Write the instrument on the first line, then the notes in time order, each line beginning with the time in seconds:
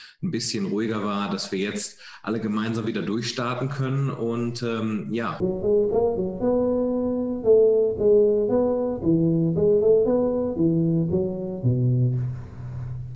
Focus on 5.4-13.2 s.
tuba
5.40 F#3
5.62 G#3
5.91 A#3
6.16 F#3
6.40 B3
7.44 A3
7.98 G#3
8.49 B3
9.02 E3
9.55 G#3
9.81 A3
10.05 B3
10.56 E3
11.11 F#3
11.63 B2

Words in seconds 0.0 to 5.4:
ein bisschen ruhiger war, dass wir jetzt alle gemeinsam wieder durchstarten können und ähm, ja,